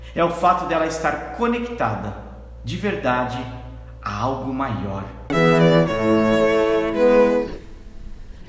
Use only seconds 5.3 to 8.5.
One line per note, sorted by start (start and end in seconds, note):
5.30 5.87 E3
5.30 5.88 B3
5.30 5.84 G#4
5.30 5.59 E5
5.59 5.86 D5
5.86 6.40 A2
5.86 6.94 A3
5.86 7.49 E4
5.86 6.94 C#5
6.40 6.93 A3
6.93 7.47 G#3
6.93 7.48 B3
6.93 7.48 B4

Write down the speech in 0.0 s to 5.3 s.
é o fato dela estar conectada de verdade a algo maior,